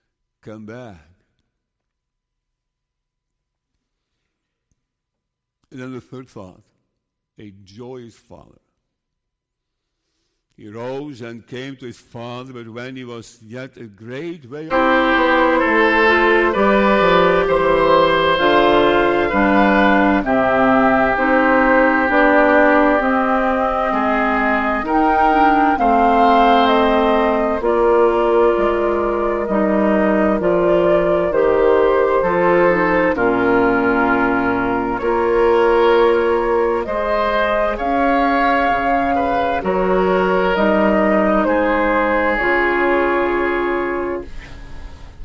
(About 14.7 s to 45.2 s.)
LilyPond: <<
  \new Staff \with { instrumentName = "flute" } { \time 4/4 \tempo 4 = 65 c''2 d''4 c''4 | f''2 e''4 c''4 | d''4 dis''2 g''4 | f''4 dis''4 d''2 |
dis''4 d''4 c''2 | ais'2 cis''2 | dis''4 f''2 cis''4 | dis''4 c''4 cis''2 | }
  \new Staff \with { instrumentName = "oboe" } { \time 4/4 g'4 a'4 b'4 c''4~ | c''4 b'4 g'2~ | g'2 gis'4 ais'4 | c''2 ais'2~ |
ais'2. a'4 | f'2 ais'2 | c''4 cis''4. b'8 ais'4~ | ais'4 gis'2. | }
  \new Staff \with { instrumentName = "clarinet" } { \time 4/4 e'4. f'8 g'2 | f'4 d'4 c'4 dis'4 | d'4 c'2 dis'8 d'8 | c'2 f'2 |
dis'4 f'4 g'4 f'8 dis'8 | cis'2 f'2 | gis'2. fis'4 | dis'2 f'2 | }
  \new Staff \with { instrumentName = "bassoon" } { \time 4/4 c'8 b8 a4 g8 f8 e4 | d4 g4 c4 c'4 | b4 c'4 gis4 dis'4 | a2 ais4 gis4 |
g4 f4 dis4 f4 | ais,2 ais2 | gis4 cis'4 cis4 fis4 | g4 gis4 cis2 | }
>>